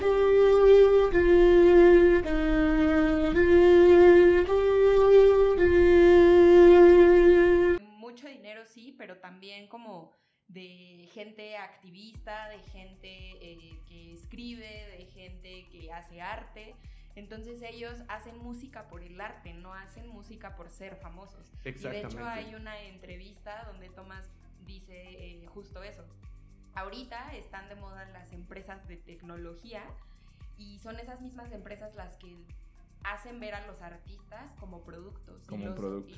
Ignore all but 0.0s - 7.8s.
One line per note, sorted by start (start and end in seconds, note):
0.00 1.11 G4
1.12 2.23 F4
2.24 3.34 D#4
3.34 4.45 F4
4.47 5.57 G4
5.57 7.78 F4